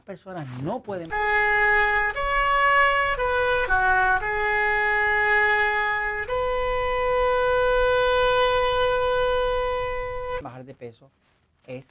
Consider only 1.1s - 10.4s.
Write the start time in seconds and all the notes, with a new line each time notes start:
1.10 G#4
2.14 C#5
3.17 B4
3.68 F#4
4.20 G#4
6.27 B4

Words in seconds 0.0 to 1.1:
personas no pueden